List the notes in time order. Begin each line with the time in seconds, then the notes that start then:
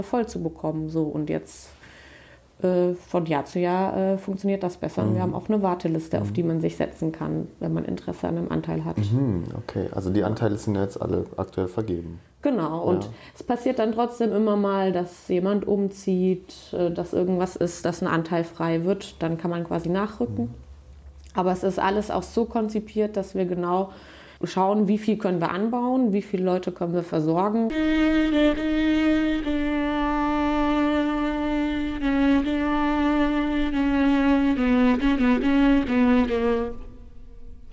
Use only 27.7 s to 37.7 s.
27.70 D#4
28.32 D4
28.56 D#4
29.44 D4
32.01 C#4
32.44 D4
33.72 C#4
34.57 B3
35.00 C#4
35.18 B3
35.42 C#4
35.87 B3
36.29 A#3